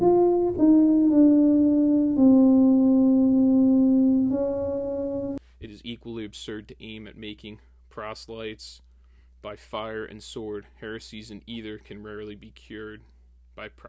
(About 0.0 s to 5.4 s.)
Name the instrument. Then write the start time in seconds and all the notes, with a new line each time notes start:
tuba
0.00 F4
0.58 D#4
1.10 D4
2.16 C4
4.30 C#4